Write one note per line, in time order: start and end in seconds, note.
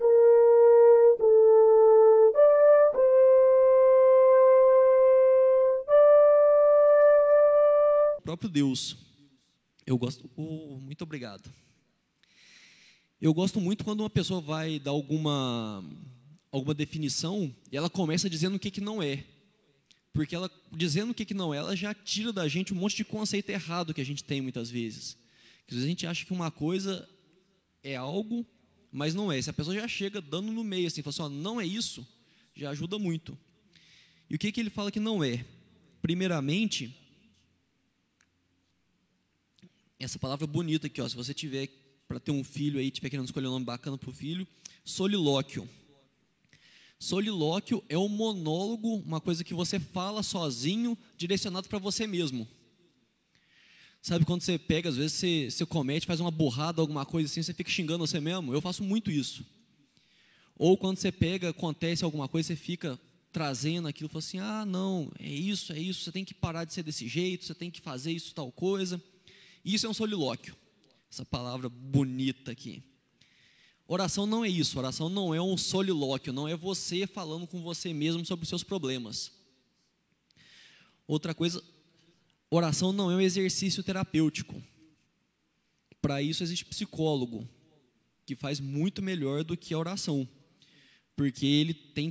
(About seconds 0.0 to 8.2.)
0.00 1.18 A#4
1.19 2.34 A4
2.34 2.93 D5
2.94 5.87 C5
5.87 8.19 D5